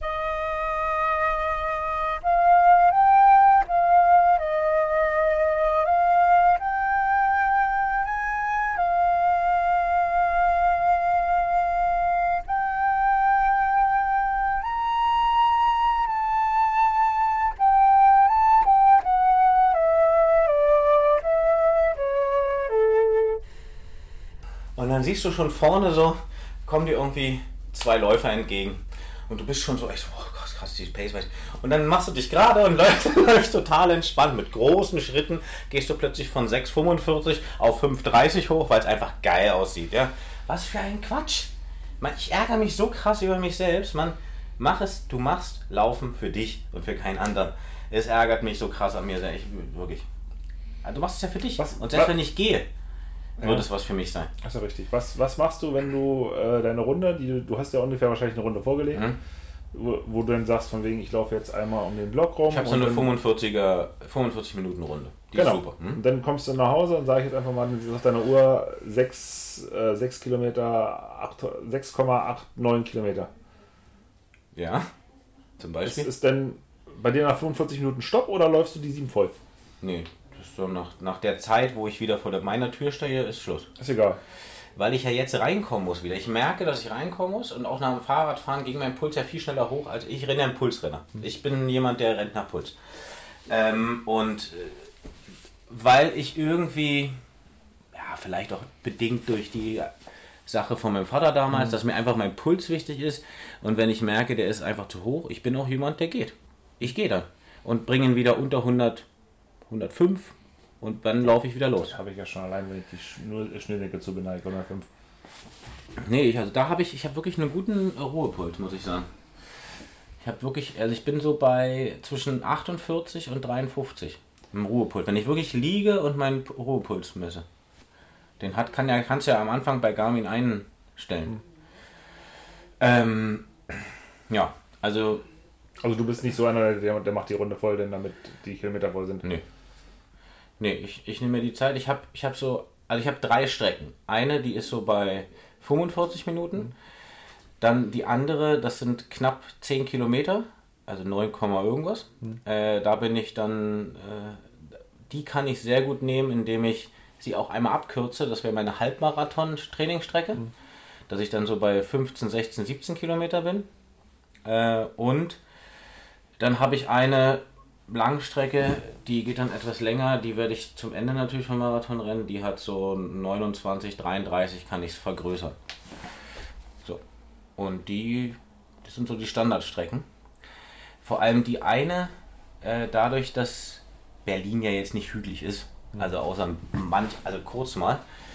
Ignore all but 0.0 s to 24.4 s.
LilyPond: \new Staff \with { instrumentName = "flute" } { \time 4/4 \tempo 4 = 82 dis''2. f''4 | g''4 f''4 dis''2 | f''4 g''2 gis''4 | f''1~ |
f''4 g''2. | ais''2 a''2 | g''4 a''8 g''8 fis''4 e''4 | d''4 e''4 cis''4 a'4 | }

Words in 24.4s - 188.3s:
und dann siehst du schon vorne so, kommen dir irgendwie zwei Läufer entgegen und du bist schon so echt so, oh Gott, krass, die Pace weiß. Und dann machst du dich gerade und läufst, läufst total entspannt. Mit großen Schritten gehst du plötzlich von 6,45 auf 5,30 hoch, weil es einfach geil aussieht. Ja? Was für ein Quatsch. Man, ich ärgere mich so krass über mich selbst. Man, mach es, du machst Laufen für dich und für keinen anderen. Es ärgert mich so krass an mir. Ich, wirklich. Du machst es ja für dich. Was- und selbst was- wenn ich gehe, Ja. wird es was für mich sein. Das ist ja richtig. Was, was machst du, wenn du äh, deine Runde, die, du- hast ja ungefähr wahrscheinlich eine Runde vorgelegt, Mhm. wo, wo du dann sagst, von wegen, ich laufe jetzt einmal um den Block rum. Ich habe so eine dann- 45er, 45 Minuten Runde. Die Genau. ist super. Hm? Und dann kommst du nach Hause und sage ich jetzt einfach mal, auf deiner Uhr 6, äh, 6 Kilometer, acht- 6,89 Kilometer. Ja. Zum Ist, Beispiel? ist denn bei dir nach 45 Minuten Stopp oder läufst du die 7 voll? nee, das ist so nach, nach der Zeit, wo ich wieder vor der, meiner Tür stehe, ist Schluss. Ist egal. Weil ich ja jetzt reinkommen muss wieder. Ich merke, dass ich reinkommen muss und auch nach dem Fahrradfahren ging mein Puls ja viel schneller hoch, als ich renne ein Pulsrenner. Ich bin jemand, der rennt nach Puls. Ähm, und äh, weil ich irgendwie, ja, vielleicht auch bedingt durch die Sache von meinem Vater damals, dass mir einfach mein Puls wichtig ist und wenn ich merke, der ist einfach zu hoch, ich bin auch jemand, der geht. Ich gehe dann und bringe ihn wieder unter 100, 105 und dann laufe ich wieder los. Habe ich ja schon allein, wenn ich die Schnür- Schnürnickel zu beneige, 105. Nee, ich, also da habe ich, ich habe wirklich einen guten Ruhepuls, muss ich sagen. Ich habe wirklich, also ich bin so bei zwischen 48 und 53 im Ruhepuls. Wenn ich wirklich liege und meinen Ruhepuls messe. Den hat, kann ja, kannst ja am Anfang bei Garmin einstellen. Ähm, ja, also, Also du bist nicht so einer, der, der macht die Runde voll, denn damit die Kilometer voll sind. nee. Nee, ich, ich nehme mir die Zeit. Ich habe ich hab so, also ich habe drei Strecken. Eine, die ist so bei 45 Minuten. Dann die andere, das sind knapp 10 Kilometer, also 9, Komma irgendwas. Äh, da bin ich dann, äh, die kann ich sehr gut nehmen, indem ich sie auch einmal abkürze. Das wäre meine Halbmarathon-Trainingsstrecke. Dass ich dann so bei 15, 16, 17 Kilometer bin. Äh, und dann habe ich eine Langstrecke, die geht dann etwas länger. Die werde ich zum Ende natürlich vom Marathonrennen. Die hat so 29, 33, kann ich es vergrößern. So. Und die, das sind so die Standardstrecken. Vor allem die eine, äh, dadurch, dass Berlin ja jetzt nicht hügelig ist, also außer manch, also kurz mal,